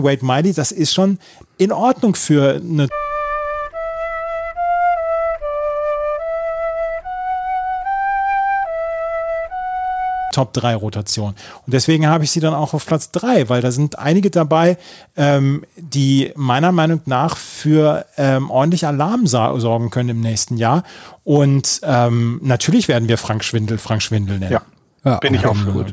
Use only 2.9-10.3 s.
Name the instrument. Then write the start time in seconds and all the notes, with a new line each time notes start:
flute
2.90 D5
3.72 E5
4.55 F5
4.95 E5
5.40 D5
6.18 E5
7.02 F#5
7.84 G5
8.65 E5
9.49 F#5